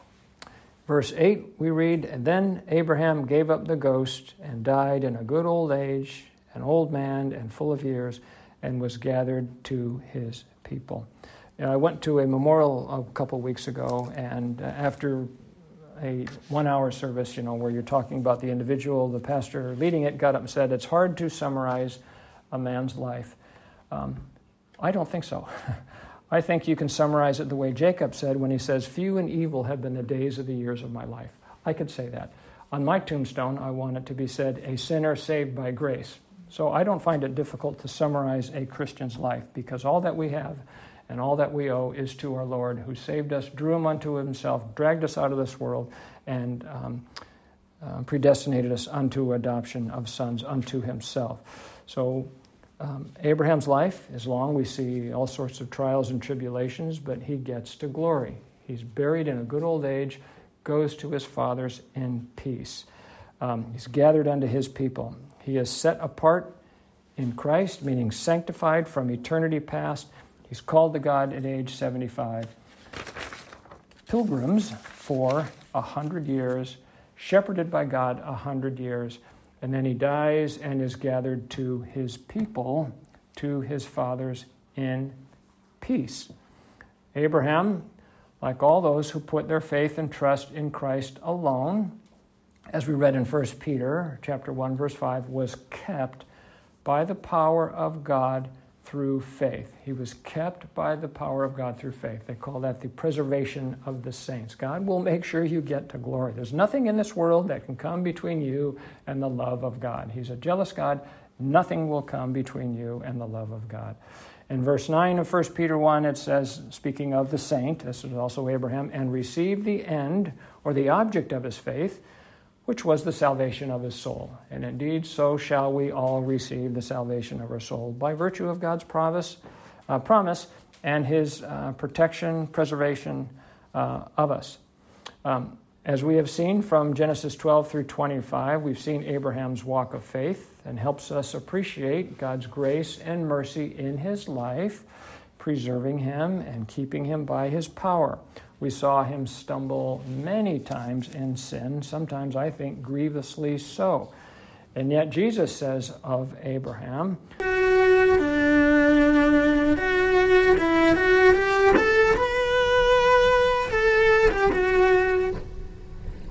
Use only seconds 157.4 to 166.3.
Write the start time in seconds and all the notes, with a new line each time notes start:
157.40 F#4
158.18 D4
159.76 F#4
160.57 E4
160.95 F#4
161.34 G4
161.76 A4
162.16 B4
163.71 A4
164.30 G4
164.52 F#4